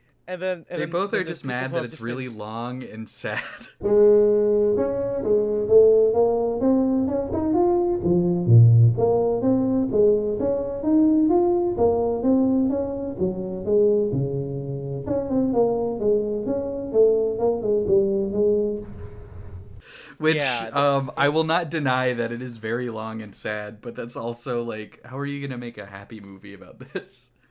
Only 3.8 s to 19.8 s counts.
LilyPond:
\new Staff \with { instrumentName = "tuba" } { \time 4/4 \tempo 4 = 128 gis2 cis'4 gis4 | a4 ais4 c'4 cis'8 dis'8 | f'4 f4 ais,4 ais4 | c'4 gis4 cis'4 dis'4 |
f'4 ais4 c'4 cis'4 | fis4 gis4 cis2 | cis'8 c'8 ais4 gis4 cis'4 | a4 ais8 gis8 g4 gis4 | }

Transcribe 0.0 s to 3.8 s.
And then and they then both are just mad that it's just really been- long and sad.